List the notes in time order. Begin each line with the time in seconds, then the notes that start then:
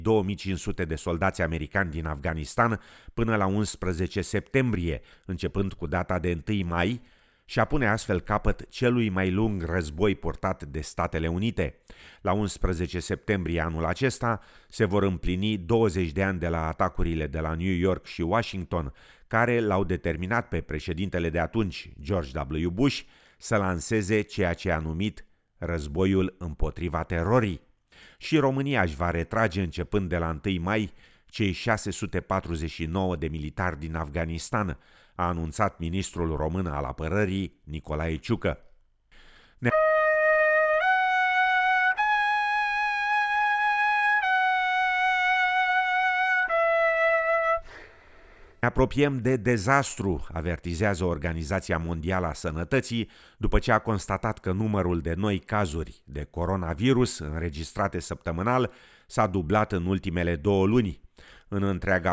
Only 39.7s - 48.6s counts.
39.70 D#5
40.80 F#5
41.96 G#5
44.21 F#5
46.48 E5